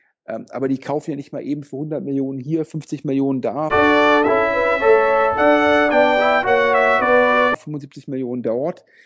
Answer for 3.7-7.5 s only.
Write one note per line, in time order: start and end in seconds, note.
3.70 4.27 D4
3.70 4.23 F#4
3.70 4.51 A4
3.70 4.23 D5
4.23 4.82 C#4
4.23 4.81 E4
4.23 5.33 E5
4.53 4.79 B4
4.79 5.37 A3
4.79 5.89 A4
4.79 5.34 C#5
5.36 5.91 D4
5.36 6.45 D5
5.36 5.90 F#5
5.89 6.45 B3
5.89 6.17 D4
5.89 6.45 G5
6.19 6.42 E4
6.42 7.00 A#3
6.42 7.53 F#4
6.42 6.99 C#5
6.42 6.74 F#5
6.74 7.01 E5
6.99 7.55 B3
6.99 7.54 B4
6.99 7.55 D5